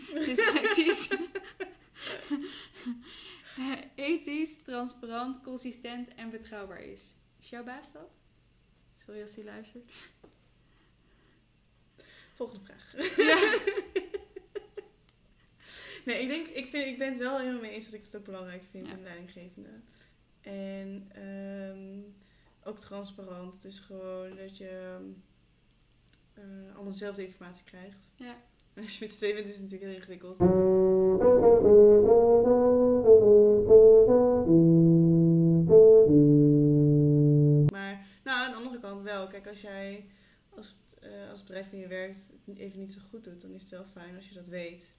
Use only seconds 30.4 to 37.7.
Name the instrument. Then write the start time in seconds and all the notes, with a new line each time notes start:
tuba
30.40 F#3
31.20 B3
31.41 A#3
31.63 G#3
32.05 A#3
32.43 B3
33.04 A3
33.20 G#3
33.67 A3
34.07 B3
34.45 E3
35.69 A3
36.06 D3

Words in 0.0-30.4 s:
dyslectisch, ethisch, transparant, consistent en betrouwbaar is. Is jouw baas dat? Sorry als hij luistert. Volgende vraag. Ja. Nee, ik denk, ik, vind, ik ben het wel helemaal mee eens dat ik het ook belangrijk vind Ja. in leidinggevende. En ehm, ook transparant. Dus gewoon dat je eh, allemaal dezelfde informatie krijgt. Ja. En als je met z'n tweeën bent is het natuurlijk heel ingewikkeld.